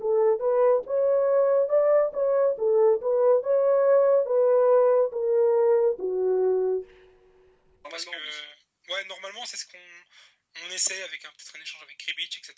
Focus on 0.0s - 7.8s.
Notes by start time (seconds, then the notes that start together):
0.00 A4
0.39 B4
0.86 C#5
1.68 D5
2.13 C#5
2.58 A4
3.01 B4
3.42 C#5
4.25 B4
5.12 A#4
5.98 F#4